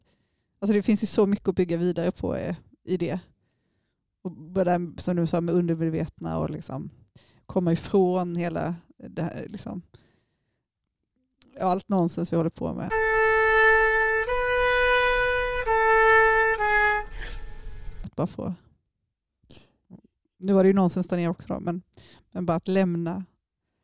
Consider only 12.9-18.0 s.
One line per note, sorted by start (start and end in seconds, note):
12.90 14.27 A4
14.27 15.65 B4
15.66 16.58 A4
16.58 17.04 G#4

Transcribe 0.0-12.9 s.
Alltså det finns ju så mycket att bygga vidare på eh, i det. Och börja, som du sa med undermedvetna och liksom komma ifrån hela det här, liksom, allt nonsens vi håller på med.